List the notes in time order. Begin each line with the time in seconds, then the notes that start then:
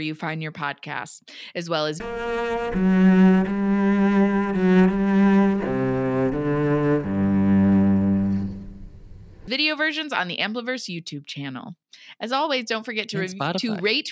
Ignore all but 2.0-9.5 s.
2.00 A#3
2.73 F#3
3.46 G3
4.54 F#3
4.88 G3
5.65 C3
6.32 D3
7.04 G2